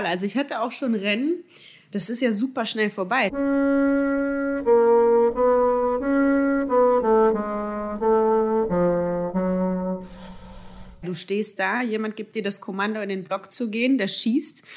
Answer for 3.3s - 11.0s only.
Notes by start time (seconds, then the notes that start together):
3.30 C#4
4.64 A#3
5.34 B3
5.99 C#4
6.68 B3
7.01 A3
7.32 G#3
7.99 A3
8.68 F3
9.32 F#3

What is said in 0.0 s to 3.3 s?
Also ich hatte auch schon Rennen, das ist ja super schnell vorbei.